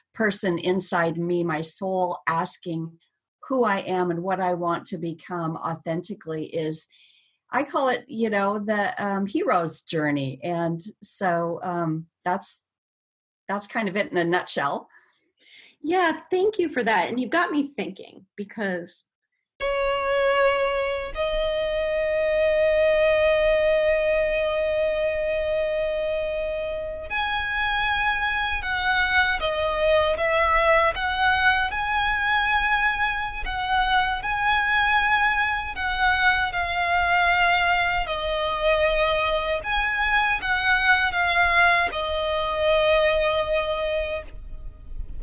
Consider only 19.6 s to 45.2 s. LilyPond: \new Staff \with { instrumentName = "violin" } { \time 4/4 \tempo 4 = 78 cis''2 dis''2~ | dis''1~ | dis''4.~ dis''16 gis''2 fis''16~ | fis''8. dis''4 e''4 fis''4 gis''16~ |
gis''2 fis''4 gis''4~ | gis''4 fis''4 f''2 | dis''2 gis''4 fis''4 | f''4 dis''2. | }